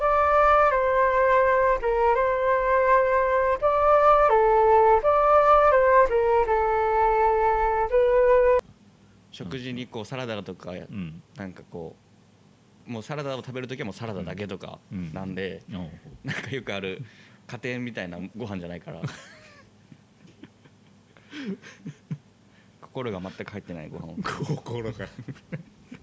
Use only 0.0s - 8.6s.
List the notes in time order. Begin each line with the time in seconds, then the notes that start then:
0.00 D5
0.71 C5
1.81 A#4
2.15 C5
3.61 D5
4.29 A4
5.02 D5
5.71 C5
6.09 A#4
6.46 A4
7.90 B4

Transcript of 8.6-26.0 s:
食事にこうサラダとか、うん。なんかこうもうサラダを食べる時はもうサラダだけとかうん。なんで、おうなんかよくある家庭みたいなご飯じゃないから。心が全く入ってないご飯を。心が。